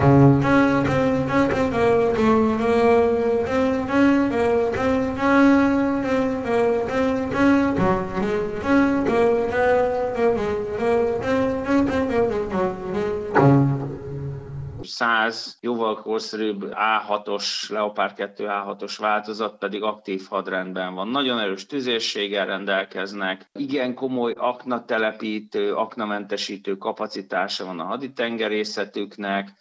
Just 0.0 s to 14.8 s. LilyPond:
\new Staff \with { instrumentName = "double bass" } { \time 4/4 \tempo 4 = 139 cis4 cis'4 c'4 cis'8 c'8 | ais4 a4 ais2 | c'4 cis'4 ais4 c'4 | cis'2 c'4 ais4 |
c'4 cis'4 fis4 gis4 | cis'4 ais4 b4. ais8 | gis4 ais4 c'4 cis'8 c'8 | ais8 gis8 fis4 gis4 cis4 | }